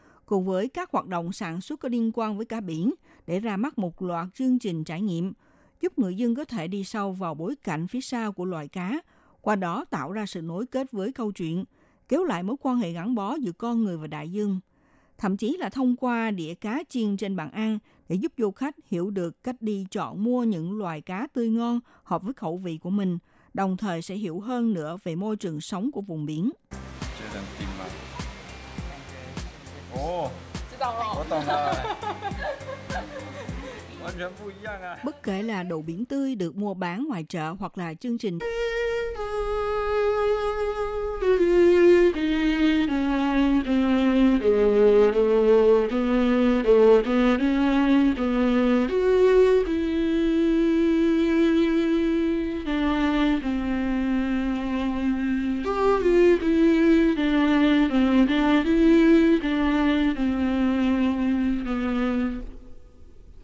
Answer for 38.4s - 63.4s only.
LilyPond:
\new Staff \with { instrumentName = "viola" } { \time 4/4 \tempo 4 = 80 ais'4 gis'2~ gis'8. fis'16 | f'4 dis'4 cis'4 c'4 | gis4 a4 b4 a8 b8 | cis'4 b4 fis'4 e'4~ |
e'2. d'4 | c'2. g'8 f'8 | e'4 d'4 c'8 d'8 e'4 | d'4 c'2 b4 | }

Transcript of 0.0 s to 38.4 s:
cùng với các hoạt động sản xuất có liên quan với cá biển để ra mắt một loạt chương trình trải nghiệm giúp người dân có thể đi sâu vào bối cảnh phía sau của loài cá, qua đó tạo ra sự nối kết với câu chuyện, kéo lại mối quan hệ gắn bó giữa con người và đại dương thậm chí là thông qua đĩa cá chiên trên bàn ăn để giúp du khách hiểu được cách đi chọn mua những loài cá tươi ngon hợp với khẩu vị của mình, đồng thời sẽ hiểu hơn nữa về môi trường sống của vùng biển. Bất kể là đồ biển tươi được mua bán ngoài chợ hoặc là chương trình